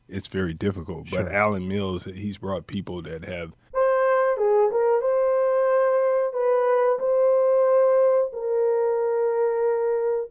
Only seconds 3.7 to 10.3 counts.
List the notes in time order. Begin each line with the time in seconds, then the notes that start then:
3.73 C5
4.37 G#4
4.71 A#4
5.01 C5
6.33 B4
6.99 C5
8.32 A#4